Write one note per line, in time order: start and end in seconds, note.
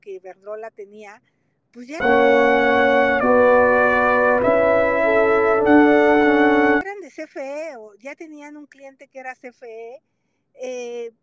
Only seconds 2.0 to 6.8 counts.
2.00 3.21 A#3
2.00 3.21 C#4
2.00 3.22 C#5
2.00 3.20 F#5
3.20 4.41 B3
3.20 4.41 F#4
3.20 4.40 D5
3.26 5.04 B4
4.41 5.63 C#4
4.41 5.57 E4
4.41 5.63 E5
5.04 6.81 A4
5.57 6.17 D4
5.64 6.81 D4
5.64 6.81 F#5
6.24 6.81 C#4